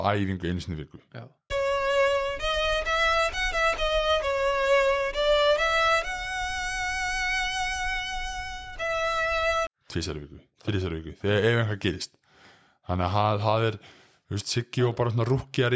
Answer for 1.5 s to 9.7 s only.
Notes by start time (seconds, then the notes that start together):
1.50 C#5
2.39 D#5
2.85 E5
3.33 F#5
3.52 E5
3.77 D#5
4.22 C#5
5.13 D5
5.58 E5
6.03 F#5
8.78 E5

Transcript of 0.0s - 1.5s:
á æfingu einu sinni viku, já,